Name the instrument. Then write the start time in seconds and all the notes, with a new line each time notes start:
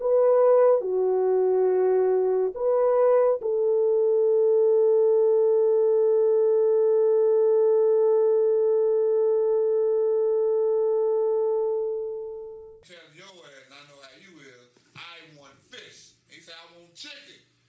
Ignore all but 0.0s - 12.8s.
horn
0.00 B4
0.81 F#4
2.54 B4
3.41 A4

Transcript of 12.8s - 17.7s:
Tell your ass, and I know how you is. I want fish. He said, I want chicken.